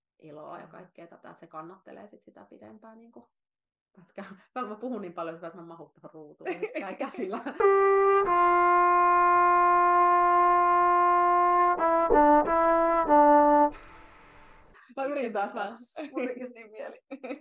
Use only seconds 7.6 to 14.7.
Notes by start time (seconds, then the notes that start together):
7.60 G4
8.25 F4
11.78 E4
12.12 D4
12.45 E4
13.07 D4